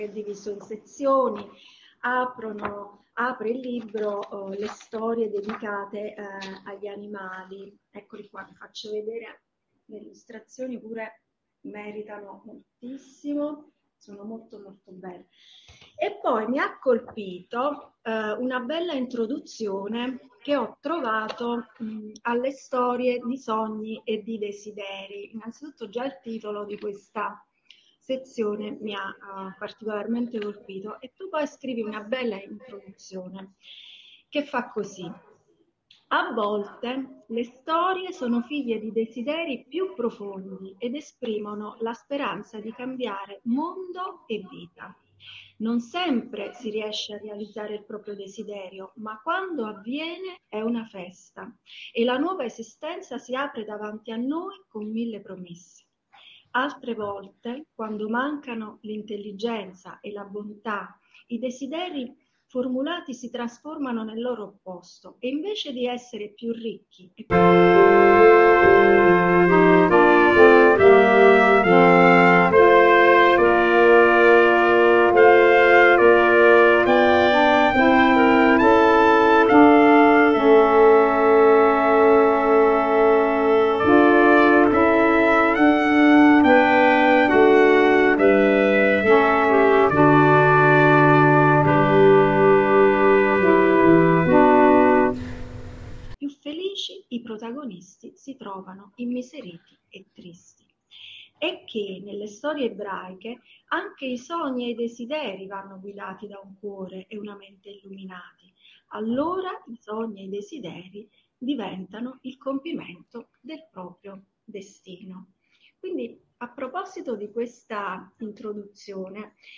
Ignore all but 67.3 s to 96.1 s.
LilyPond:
<<
  \new Staff \with { instrumentName = "trumpet" } { \time 4/4 \tempo 4 = 69 c''2. d''4 | e''4 f''4 c''4 d''4~ | d''4 f''4 d''4 g''4~ | g''4 a''4 f''4 e''4~ |
e''2. d''4 | e''4 fis''4 g''4 fis''4 | e''2 d''2 | b'1 | }
  \new Staff \with { instrumentName = "clarinet" } { \time 4/4 a'2~ a'8 g'8 f'4 | g'4 a'4 c''4 ais'4~ | ais'4 c''4 ais'4 d''4 | c''8 ais'8 a'2.~ |
a'1~ | a'2 b'4 fis'4 | b'4 a'8 g'8 fis'2 | g'2. fis'4 | }
  \new Staff \with { instrumentName = "saxophone" } { \time 4/4 f'2~ f'8 dis'8 d'8 c'8 | ais4 c'4 f'2~ | f'2.~ f'8 d'8 | e'2 d'4 cis'4~ |
cis'2. f'4 | e'4 d'2.~ | d'4 cis'4 d'2~ | d'2 e'4 d'4 | }
  \new Staff \with { instrumentName = "tuba" } { \time 4/4 f8 g8 a8 g8 f4 ais8 a8 | g4 f4 a4 ais4~ | ais4 a4 ais4 b4 | c'4 cis'4 d'4 a4~ |
a2. d'4 | cis'4 d'4 b4 a4 | g4 a4 d2 | g2 fis8 e8 b4 | }
>>